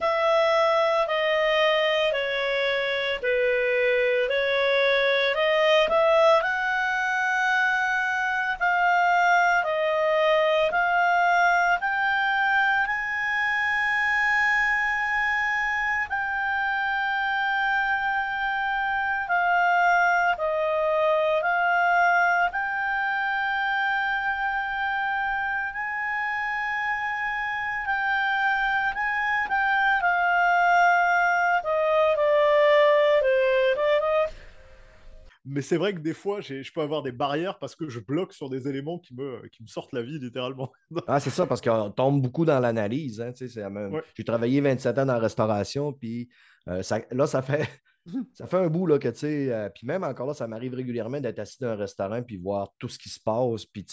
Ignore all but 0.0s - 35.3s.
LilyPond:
\new Staff \with { instrumentName = "clarinet" } { \time 4/4 \tempo 4 = 56 e''4 dis''4 cis''4 b'4 | cis''4 dis''8 e''8 fis''2 | f''4 dis''4 f''4 g''4 | gis''2. g''4~ |
g''2 f''4 dis''4 | f''4 g''2. | gis''2 g''4 gis''8 g''8 | f''4. dis''8 d''4 c''8 d''16 dis''16 | }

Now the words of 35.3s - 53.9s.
Mais c'est vrai que des fois, je peux avoir des barrières parce que je bloque sur des éléments qui me, qui me sortent la vie, littéralement. ah, c'est ça, parce qu'on tombe beaucoup dans l'analyse. Hein, J'ai travaillé 27 ans dans la restauration, puis euh, ça, là, ça fait... ça fait un bout là, que, tu sais, euh, puis même encore là, ça m'arrive régulièrement d'être assis dans un restaurant puis voir tout ce qui se passe, puis, tu